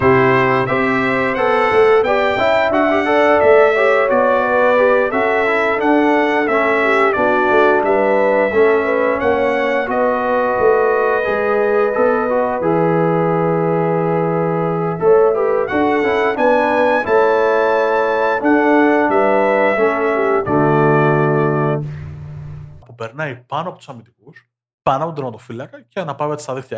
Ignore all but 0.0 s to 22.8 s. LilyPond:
<<
  \new Staff \with { instrumentName = "trumpet" } { \time 4/4 \tempo 4 = 88 c''4 e''4 fis''4 g''4 | fis''4 e''4 d''4. e''8~ | e''8 fis''4 e''4 d''4 e''8~ | e''4. fis''4 dis''4.~ |
dis''2~ dis''8 e''4.~ | e''2. fis''4 | gis''4 a''2 fis''4 | e''2 d''2 | }
  \new Staff \with { instrumentName = "horn" } { \time 4/4 g'4 c''2 d''8 e''8~ | e''8 d''4 cis''4 b'4 a'8~ | a'2 g'8 fis'4 b'8~ | b'8 a'8 b'8 cis''4 b'4.~ |
b'1~ | b'2 cis''8 b'8 a'4 | b'4 cis''2 a'4 | b'4 a'8 g'8 fis'2 | }
  \new Staff \with { instrumentName = "trombone" } { \time 4/4 e'4 g'4 a'4 g'8 e'8 | fis'16 g'16 a'4 g'8 fis'4 g'8 fis'8 | e'8 d'4 cis'4 d'4.~ | d'8 cis'2 fis'4.~ |
fis'8 gis'4 a'8 fis'8 gis'4.~ | gis'2 a'8 g'8 fis'8 e'8 | d'4 e'2 d'4~ | d'4 cis'4 a2 | }
  \new Staff \with { instrumentName = "tuba" } { \time 4/4 c4 c'4 b8 a8 b8 cis'8 | d'4 a4 b4. cis'8~ | cis'8 d'4 a4 b8 a8 g8~ | g8 a4 ais4 b4 a8~ |
a8 gis4 b4 e4.~ | e2 a4 d'8 cis'8 | b4 a2 d'4 | g4 a4 d2 | }
>>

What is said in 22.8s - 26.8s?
που περνάει πάνω από τους αμυντικούς, πάνω από τον τερματοφύλακα και αναπαύεται στα δίχτυα.